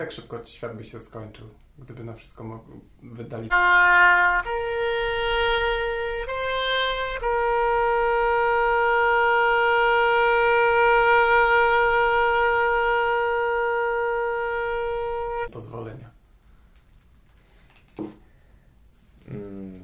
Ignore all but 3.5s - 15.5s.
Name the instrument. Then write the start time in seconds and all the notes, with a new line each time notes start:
oboe
3.50 F4
4.45 A#4
6.27 C5
7.21 A#4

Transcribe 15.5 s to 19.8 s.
pozwolenia. Mm,